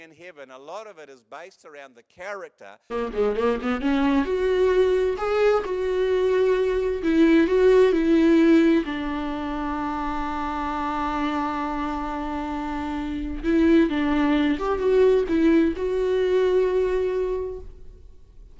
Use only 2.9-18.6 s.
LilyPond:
\new Staff \with { instrumentName = "viola" } { \time 4/4 \tempo 4 = 131 ais8 gis8 ais8 b8 cis'4 fis'4~ | fis'4 gis'4 fis'2~ | fis'4 e'4 fis'4 e'4~ | e'4 d'2.~ |
d'1~ | d'2. e'4 | d'4. g'8 fis'4 e'4 | fis'1 | }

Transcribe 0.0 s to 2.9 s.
in heaven, a lot of it is based around the character